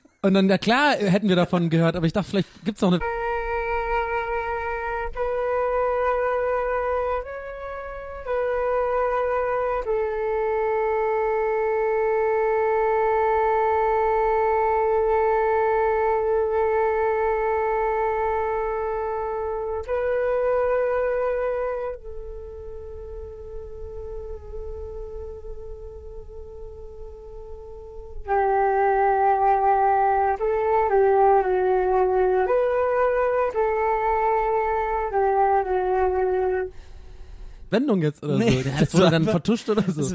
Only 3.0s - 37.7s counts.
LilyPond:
\new Staff \with { instrumentName = "flute" } { \time 4/4 \tempo 4 = 57 ais'2 b'2 | cis''4 b'4. a'4.~ | a'1~ | a'1 |
b'2 a'2~ | a'1 | g'2 a'8 g'8 fis'4 | b'4 a'4. g'8 fis'4 | }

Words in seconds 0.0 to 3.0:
Und dann, ja klar, hätten wir davon gehört, aber ich dachte, vielleicht gibt's noch eine